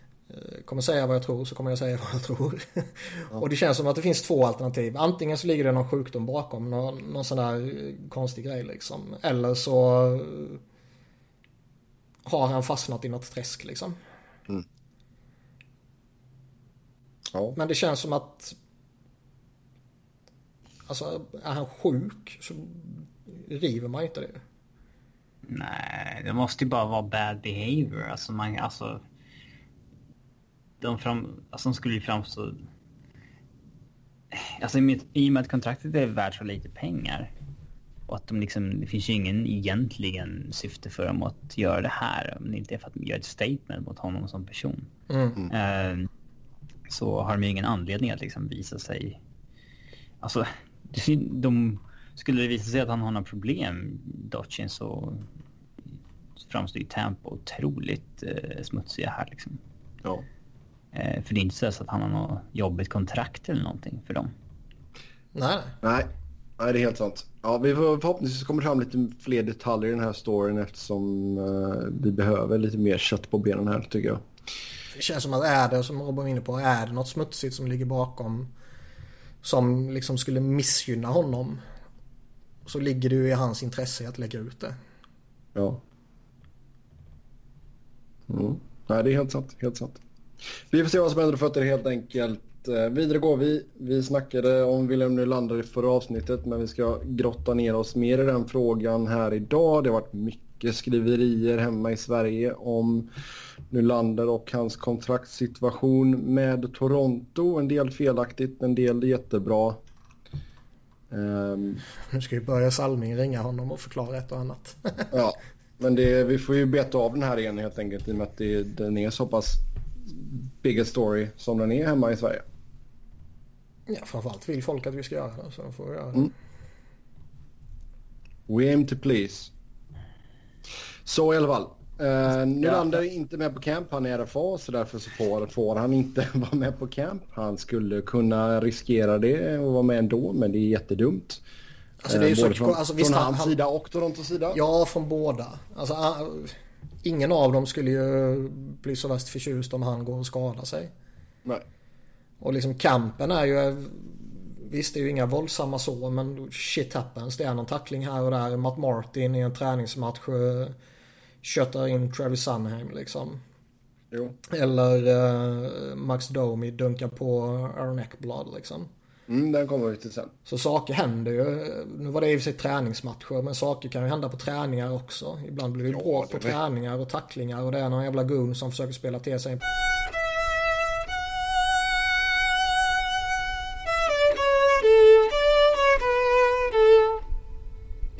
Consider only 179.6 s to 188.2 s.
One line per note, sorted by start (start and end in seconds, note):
179.60 180.07 F#5
180.12 181.06 E5
181.06 183.85 F#5
183.85 184.08 E5
184.08 184.32 D5
184.36 184.82 C#5
184.82 185.29 A4
185.31 185.75 D5
185.75 185.99 C#5
186.00 186.71 B4
186.71 187.18 A4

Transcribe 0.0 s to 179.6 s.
kommer säga vad jag tror så kommer jag säga vad jag tror. Och det känns som att det finns två alternativ. Antingen så ligger det någon sjukdom bakom, någon, någon sån där eh, konstig grej liksom. Eller så eh, har han fastnat i något träsk liksom. Ja. Men det känns som att Alltså är han sjuk så river man inte det. Nej, det måste ju bara vara bad behavior. Alltså man, alltså... De, fram, alltså de skulle ju framstå... Alltså i, med- i och med att kontraktet är värt så lite pengar. Och att de liksom, det finns ju ingen egentligen syfte för dem att göra det här. Om det inte är för att göra ett statement mot honom som person. Mm. Uh, så har de ju ingen anledning att liksom visa sig... Alltså, de, skulle det visa sig att han har några problem, Dodgin, så framstår ju Tampa otroligt uh, smutsiga här liksom. Ja. Uh, för det är inte så att han har något jobbigt kontrakt eller någonting för dem. Nej. Nej. Nej, det är helt sant. Ja, vi får förhoppningsvis kommer fram lite fler detaljer i den här storyn eftersom uh, vi behöver lite mer kött på benen här tycker jag. Det känns som att är det, som Robin var inne på, är det något smutsigt som ligger bakom som liksom skulle missgynna honom så ligger det ju i hans intresse att lägga ut det. Ja. Mm. Nej, det är helt sant. Helt sant. Vi får se vad som händer fötter helt enkelt. Eh, vidare går vi. Vi snackade om Wilhelm Nylander i förra avsnittet men vi ska grotta ner oss mer i den frågan här idag. Det har varit mycket skriverier hemma i Sverige om Nylander och hans kontraktssituation med Toronto. En del felaktigt, en del jättebra. Um, nu ska ju Börje Salming ringa honom och förklara ett och annat. ja, men det, vi får ju beta av den här igen helt enkelt i och med att det, den är så pass big a story som den är hemma i Sverige. Ja, framförallt vill folk att vi ska göra det så får vi göra det. Mm. We aim to please. Så i alla fall. Uh, Nylander är inte med på camp. Han är RFA så därför så får, får han inte vara med på camp. Han skulle kunna riskera det och vara med ändå men det är jättedumt. Alltså det är uh, så, från, alltså, från hans han, sida och Torontos sida? Ja, från båda. Alltså, uh, ingen av dem skulle ju bli så värst förtjust om han går och skadar sig. Nej. Och liksom kampen är ju... Visst det är ju inga våldsamma så men shit happens. Det är någon tackling här och där. Matt Martin i en träningsmatch köttar in Travis Sunheim liksom. Jo. Eller uh, Max Domi dunkar på Aaron Eckblad liksom. Mm, den kommer vi till sen. Så saker händer ju. Nu var det i och för sig träningsmatcher men saker kan ju hända på träningar också. Ibland blir det ja, bråk på det. träningar och tacklingar och det är någon jävla goon som försöker spela till sig en